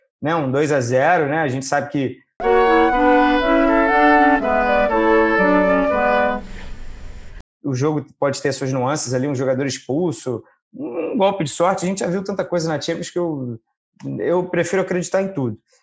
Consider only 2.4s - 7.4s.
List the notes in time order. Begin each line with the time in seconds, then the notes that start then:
2.40 A#3 F#4 C#5 F#5
2.66 E4
2.89 B3 D4 B4
3.39 C#4 E4 E5
3.67 A4
3.88 D4 F#5
4.17 C#4
4.39 G#3 B3 B4 E5
4.66 D5
4.88 A3 E4 A4 C#5
5.37 F#3 D4 D5
5.64 C#4
5.89 G#3 B3 B4